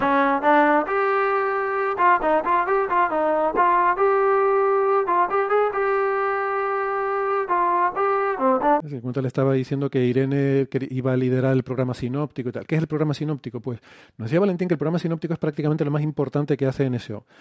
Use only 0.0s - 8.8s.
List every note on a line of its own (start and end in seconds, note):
0.00 0.42 C#4
0.42 0.86 D4
0.86 1.97 G4
1.98 2.20 F4
2.21 2.43 D#4
2.44 2.66 F4
2.66 2.88 G4
2.89 3.10 F4
3.10 3.54 D#4
3.56 3.96 F4
3.96 5.06 G4
5.06 5.28 F4
5.30 5.49 G4
5.49 5.71 G#4
5.72 7.48 G4
7.48 7.92 F4
7.95 8.38 G4
8.38 8.60 C4
8.61 8.80 D4